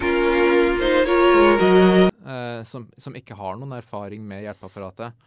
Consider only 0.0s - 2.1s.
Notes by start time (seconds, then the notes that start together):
0.00 A#3 C#4 F4 A#4
0.79 D#4 C5
1.06 F4 A#4 C#5
1.32 G#3
1.56 F#3 F#4 D#5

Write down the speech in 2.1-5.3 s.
uh, som, som ikke har noen erfaring med hjelpeapparatet,